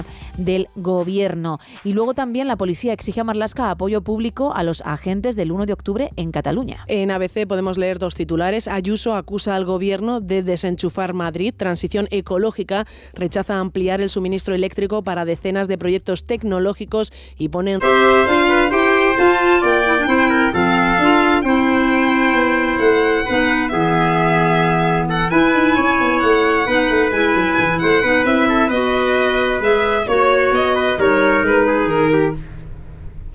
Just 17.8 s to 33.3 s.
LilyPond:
<<
  \new Staff \with { instrumentName = "violin" } { \time 4/4 \tempo 4 = 132 e''4 f''4 g''4 a''4 | g''2 f''2 | g''2. fis''4~ | fis''4 e''2. |
fis''8 gis''2 fis''4.~ | fis''8 gis''4. fis''4 e''4 | dis''2 e''4 cis''4 | dis''4 cis''4 b'4 ais'4 | }
  \new Staff \with { instrumentName = "trumpet" } { \time 4/4 c''4. b'8 c''2 | d''4 c''8 ais'8 a'2 | c''1 | b'4 gis'2. |
a'8 b'4 cis''2 b'8~ | b'2 c''8 b'4 a'8 | b'2. cis''4~ | cis''8 b'8 ais'4. gis'4 g'8 | }
  \new Staff \with { instrumentName = "clarinet" } { \time 4/4 g'4 f'4 g'4 f'4~ | f'8 e'16 d'16 e'4 c'4 f'4 | e'1 | dis'4 b2.~ |
b8 e'2. dis'8~ | dis'8 e'2 dis'8 e'4 | fis'2 gis'4 fis'4~ | fis'4 dis'2. | }
  \new Staff \with { instrumentName = "tuba" } { \time 4/4 c'4 d'4 e'4 f'4 | ais4 c'4 f4 d'4 | c'2 b4 a4 | b4 e2.~ |
e8 e'8 dis'8 cis'8 b8 a4 b8 | a8 gis8 fis8 e8 a8 b8 c'4 | b2 gis4 ais4 | b4 g4 gis4 dis4 | }
>>